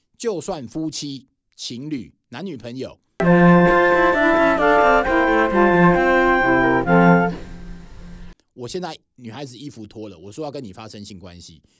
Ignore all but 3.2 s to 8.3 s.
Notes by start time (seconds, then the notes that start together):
3.20 F3 F4 C5 A5
3.70 F4
3.94 E4
4.13 D4 E4 E5
4.37 C#4
4.57 D4 A4 D5 F5
4.81 C4
5.03 A#3 E4 C5 G5
5.27 A3
5.50 G3 F4 A5
5.72 F3
5.93 C4 G5
6.40 C3 E4
6.61 A#4
6.84 F3 C4 A4 F5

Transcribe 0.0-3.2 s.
就算夫妻、情侣、男女朋友，